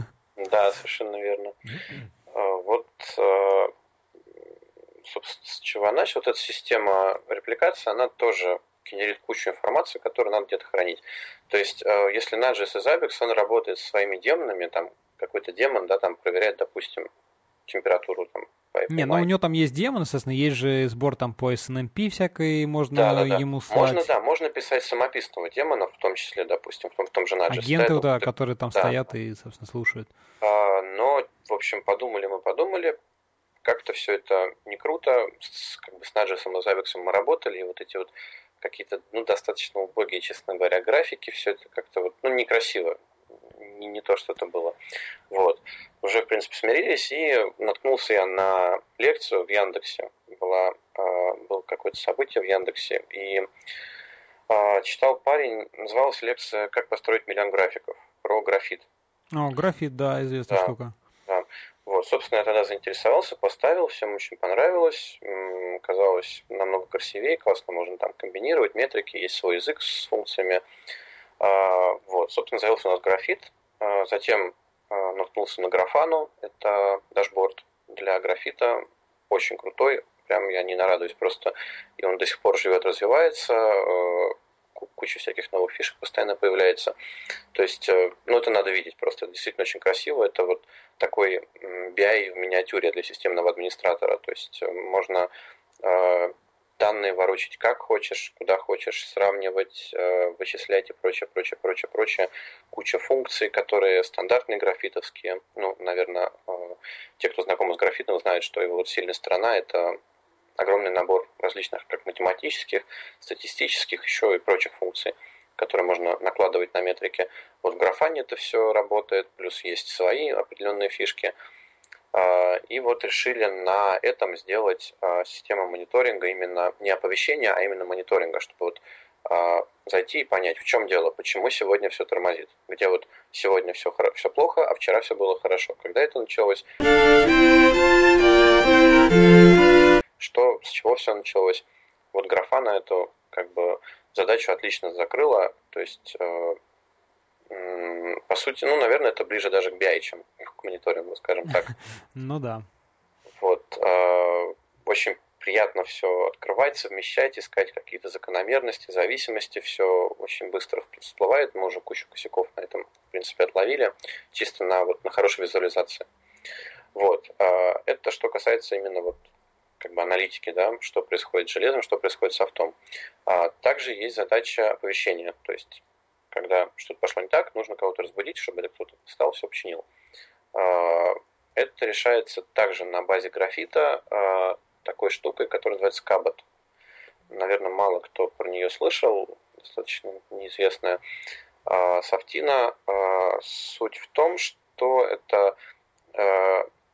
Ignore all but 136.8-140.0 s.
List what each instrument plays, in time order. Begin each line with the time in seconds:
136.80 viola D4, cello D4, violin A4 F5
137.25 cello C4, viola E4, violin C5 G5
137.72 viola F4, cello F4, violin A5
138.18 cello A#3, violin D5 G5
138.63 cello C4, viola E4, violin C5
138.89 violin A#4
139.09 cello F3, viola F4, violin A4 F5
139.56 cello D4, violin B4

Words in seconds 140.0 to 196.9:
что, с чего все началось. Вот графа на эту как бы задачу отлично закрыла, то есть по сути, ну, наверное, это ближе даже к BI, чем к мониторингу, скажем так. Ну да. Вот. Очень приятно все открывать, совмещать, искать какие-то закономерности, зависимости. Все очень быстро всплывает. Мы уже кучу косяков на этом, в принципе, отловили. Чисто на, вот, на хорошей визуализации. Вот. А, это что касается именно вот как бы аналитики, да, что происходит с железом, что происходит с софтом. А также есть задача оповещения, то есть когда что-то пошло не так, нужно кого-то разбудить, чтобы это кто-то встал, все починил. А, это решается также на базе графита а, такой штукой, которая называется Кабот. Наверное, мало кто про нее слышал, достаточно неизвестная. А, Софтина а, суть в том, что это а,